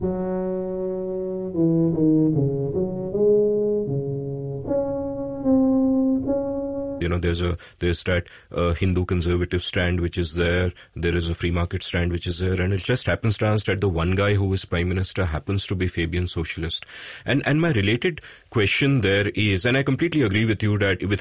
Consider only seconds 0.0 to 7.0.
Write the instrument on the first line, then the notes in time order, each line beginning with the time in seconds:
tuba
0.00 F#3
1.53 E3
1.93 D#3
2.34 C#3
2.74 F#3
3.12 G#3
3.86 C#3
4.66 C#4
5.43 C4
6.26 C#4